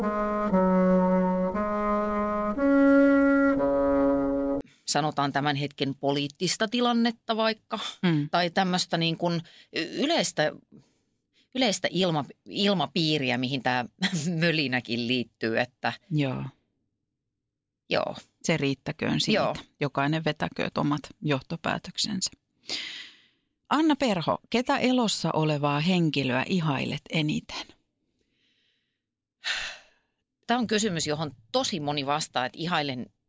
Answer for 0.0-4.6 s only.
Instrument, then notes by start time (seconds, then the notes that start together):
bassoon
0.00 G#3
0.50 F#3
1.53 G#3
2.55 C#4
3.56 C#3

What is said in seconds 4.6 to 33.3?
sanotaan tämän hetken poliittista tilannetta vaikka. Mm. Tai tämmöistä niin kuin yleistä, yleistä ilma, ilmapiiriä, mihin tämä mölinäkin liittyy. Että Joo, joo, se riittäköön siitä. Joo. Jokainen vetäköön omat johtopäätöksensä. Anna Perho, ketä elossa olevaa henkilöä ihailet eniten? tämä on kysymys, johon tosi moni vastaa, että ihailen